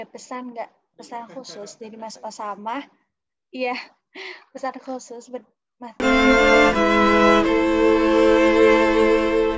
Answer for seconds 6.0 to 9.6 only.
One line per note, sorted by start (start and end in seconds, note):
6.00 6.72 A3
6.00 6.36 C4
6.00 6.72 C5
6.00 6.73 F5
6.38 6.74 D4
6.72 7.44 G#3
6.72 9.58 E4
6.72 7.43 B4
6.72 7.43 E5
7.43 9.58 A3
7.43 9.58 A4
7.43 9.58 C5